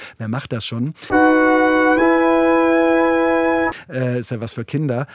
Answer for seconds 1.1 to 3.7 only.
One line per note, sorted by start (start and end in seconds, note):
1.10 1.95 D#4
1.10 1.98 F#4
1.10 3.71 B4
1.10 1.97 F#5
1.95 3.69 E4
1.95 3.72 E4
1.95 3.71 G#5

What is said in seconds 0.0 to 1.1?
Wer macht das schon?